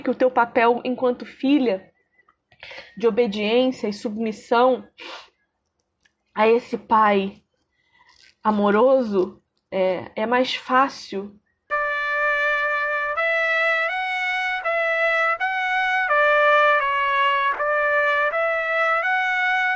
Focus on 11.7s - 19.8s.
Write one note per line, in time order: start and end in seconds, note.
11.70 13.15 D5
13.15 13.89 E5
13.89 14.62 F#5
14.64 15.37 E5
15.39 16.08 F#5
16.08 16.80 D5
16.80 17.53 C#5
17.58 18.31 D5
18.31 19.02 E5
19.02 19.76 F#5